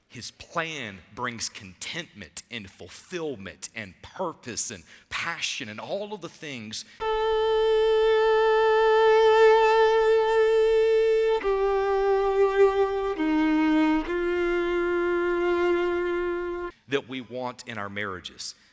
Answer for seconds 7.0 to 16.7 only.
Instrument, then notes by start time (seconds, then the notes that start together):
violin
7.00 A4
11.42 G4
13.16 D#4
14.06 F4